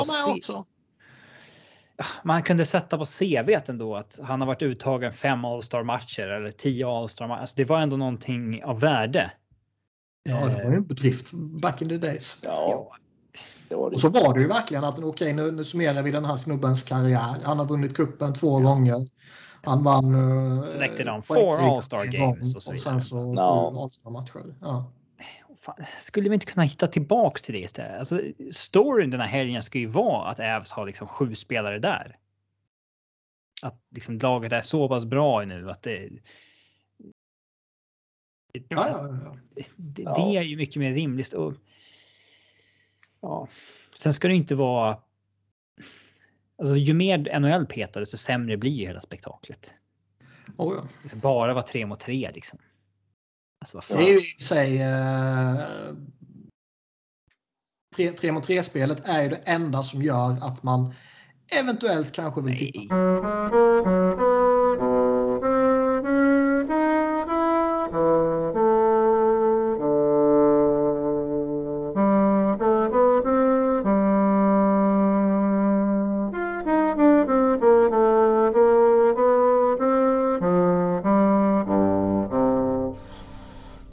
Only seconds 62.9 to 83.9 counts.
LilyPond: \new Staff \with { instrumentName = "bassoon" } { \time 4/4 \tempo 4 = 96 fis8 gis8 ais8 fis8 b4 b,4 | c'4 cis'4 dis'4 e'4 | e4 a2 d4~ | d2~ d8 g4 a8 |
b8 c'4 g2~ g8~ | g4. f'8 dis'8 d'8 c'8 ais8 | a4 ais4 b4 c'4 | f4 g4 g,4 c4 | }